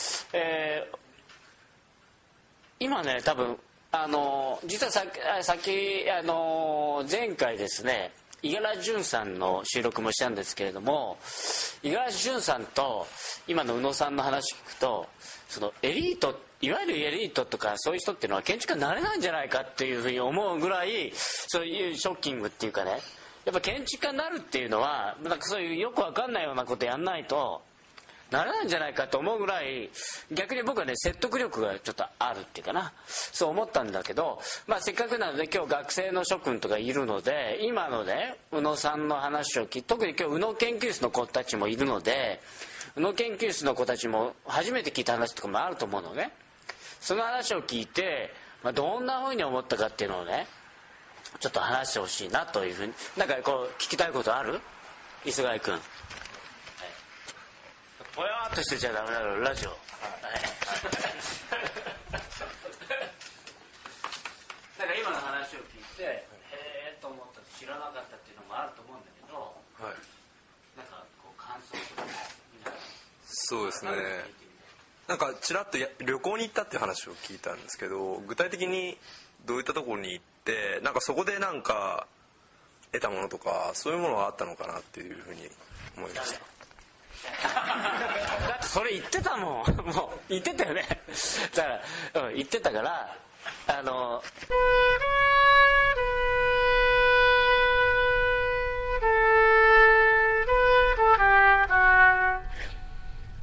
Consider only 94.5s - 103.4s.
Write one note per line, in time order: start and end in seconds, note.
94.50 94.99 B4
95.00 95.96 C#5
95.96 99.01 B4
99.01 100.47 A4
100.47 100.95 B4
100.97 101.17 A4
101.17 101.66 G4
101.69 102.42 F#4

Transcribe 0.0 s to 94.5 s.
えー今ね多分あの実はさあさっきあの前回ですね五十嵐潤さんの収録もしたんですけれども五十嵐潤さんと今の宇野さんの話聞くとそのエリートいわゆるエリートとかそういう人っていうのは建築家になれないんじゃないかっていうふうに思うぐらいそういうショッキングっていうかね。やっぱ建築家になるっていうのはなんかそういうよくわかんないようなことやんないとならないんじゃないかと思うぐらい逆に僕はね説得力がちょっとあるっていうかな。そう思ったんだけど、まあ、せっかくなので今日学生の諸君とかいるので今のね宇野さんの話を聞い特に今日宇野研究室の子たちもいるので宇野研究室の子たちも初めて聞いた話とかもあると思うのね。その話を聞いて、まあ、どんなふうに思ったかっていうのをねちょっと話してほしいなというふうになんかこう聞きたいことある？磯貝君。ぽよーっとしてちゃダメだろラジオ、はい、なんか今の話を聞いてへえと思った知らなかったっていうのもあると思うんだけどはい。なんかこう感想とかそうですね。なんかちらっとや旅行に行ったっていう話を聞いたんですけど具体的にどういったところに行ってなんかそこでなんか得たものとかそういうものがあったのかなっていうふうに思いましただってそれ言ってたもん。もう言ってたよね。だから、うん、言ってたからあの